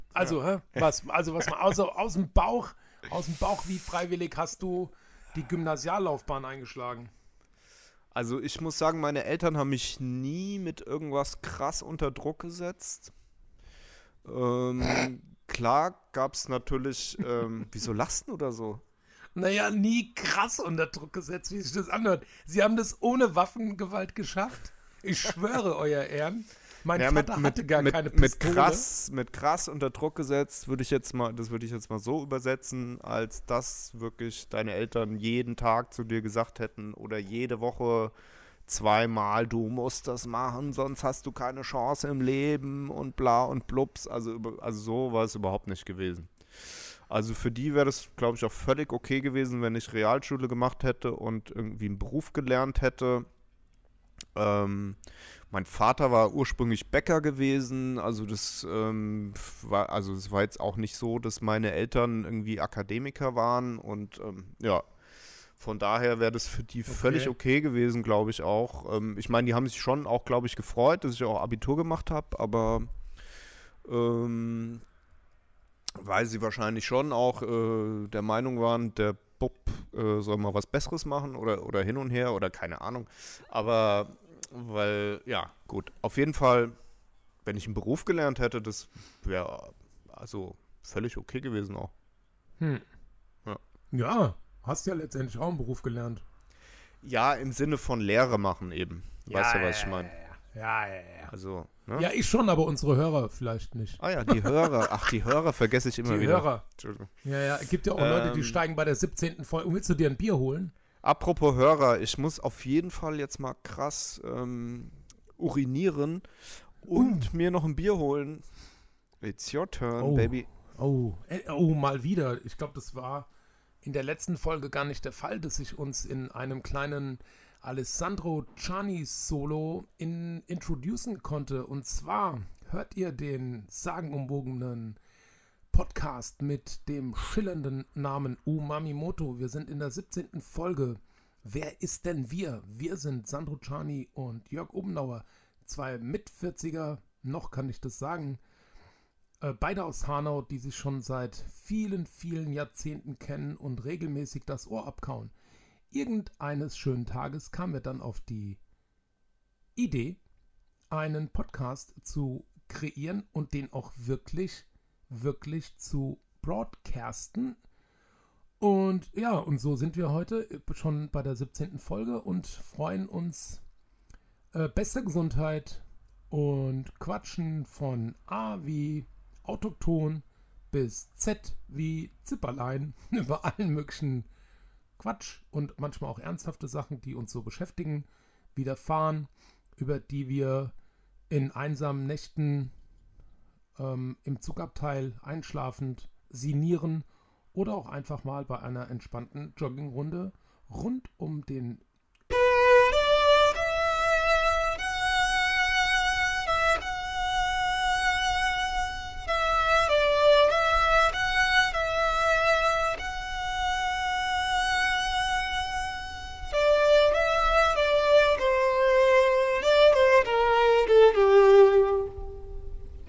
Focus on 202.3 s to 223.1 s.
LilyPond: \new Staff \with { instrumentName = "violin" } { \time 4/4 \tempo 4 = 97 b'4 d''4 e''2 | fis''2~ fis''8. e''8 fis''8.~ | fis''2.~ fis''16 e''8.~ | e''16 d''4 e''4 fis''4 e''8.~ |
e''4~ e''16 fis''2~ fis''8.~ | fis''2. d''4 | e''4 d''4 c''2 | d''8 c''8 ais'4 a'8 g'4. | }